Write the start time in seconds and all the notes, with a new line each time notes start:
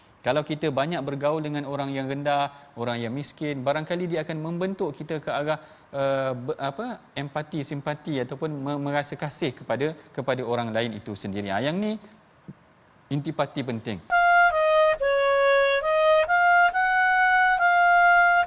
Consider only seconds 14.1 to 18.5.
14.10 F5
14.51 D#5
14.99 C#5
15.82 D#5
16.27 F5
16.72 F#5
17.58 F5